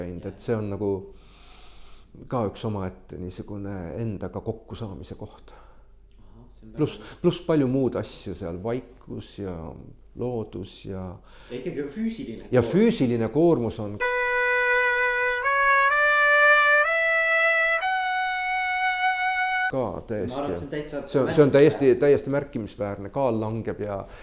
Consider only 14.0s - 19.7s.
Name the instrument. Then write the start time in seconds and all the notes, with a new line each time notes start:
trumpet
14.00 B4
15.43 C#5
15.90 D5
16.84 E5
17.81 F#5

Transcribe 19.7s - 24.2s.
ka täiesti. see on, see on täiesti, täiesti märkimisväärne, kaal langeb ja,